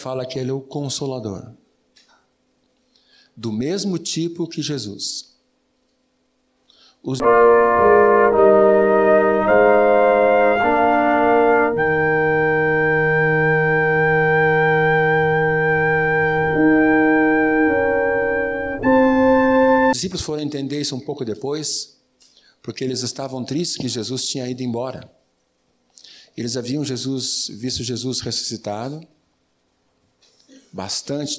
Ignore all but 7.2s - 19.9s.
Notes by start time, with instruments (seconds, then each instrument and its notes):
7.20 tuba A#3, trombone F4, horn A#4, trumpet D5
7.78 tuba G#3
8.32 tuba G3, trombone D#4, trumpet D#5
9.46 tuba G#3, horn C5, trumpet F5
10.62 tuba A#3, trombone D4, horn A#4
11.72 tuba D#3, trombone D#4, trumpet G5
16.54 tuba D#4
17.66 tuba C#4
18.82 tuba C4, horn C5, trumpet A5